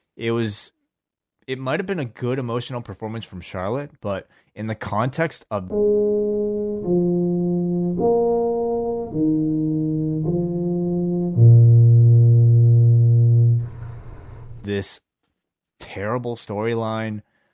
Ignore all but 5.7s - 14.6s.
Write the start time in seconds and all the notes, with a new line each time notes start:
5.70 G#3
6.84 F3
8.00 A#3
9.11 D#3
10.25 F3
11.35 A#2